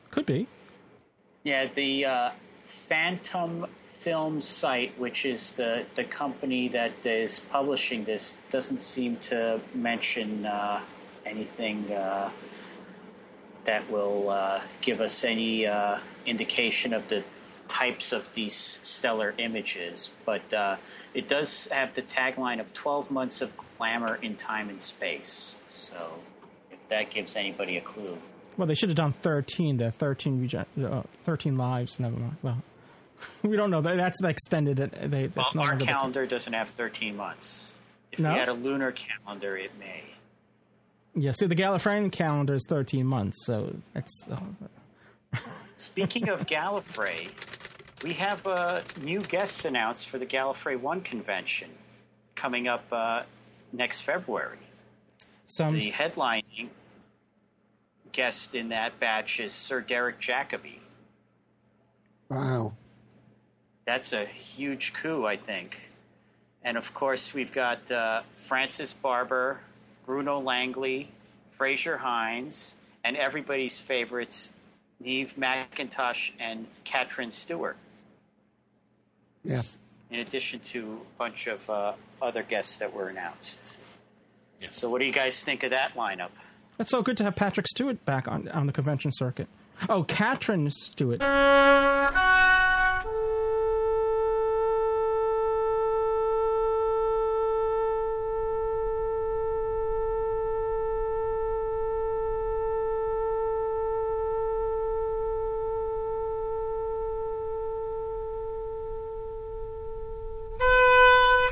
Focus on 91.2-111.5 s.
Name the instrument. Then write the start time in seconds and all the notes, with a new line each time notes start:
oboe
91.20 C#4
92.14 F#4
93.03 A4
110.59 B4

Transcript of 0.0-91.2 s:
Could be. Yeah, the uh, Fantom Film site, which is the, the company that is publishing this, doesn't seem to mention uh, anything uh, that will uh, give us any uh, indication of the types of these stellar images. But uh, it does have the tagline of 12 months of glamour in time and space. So if that gives anybody a clue. Well, they should have done 13. They're 13, regen- uh, 13 lives. Never mind. Well, we don't know. That- That's the extended. They, that's Well, our longer the- calendar doesn't have 13 months. If No? we had a lunar calendar, it may. Yeah, see, the Gallifreyan calendar is 13 months, so that's. Uh, Speaking of Gallifrey, we have uh, new guests announced for the Gallifrey One convention coming up uh, next February. some. The headlining guest in that batch is Sir Derek Jacobi. Wow. That's a huge coup, I think. And of course, we've got uh, Frances Barber, Bruno Langley, Fraser Hines, and everybody's favorites, Neve McIntosh and Catrin Stewart. Yeah. In addition to a bunch of uh, other guests that were announced. Yes. So, what do you guys think of that lineup? It's so good to have Patrick Stewart back on on the convention circuit. Oh, Catrin Stewart.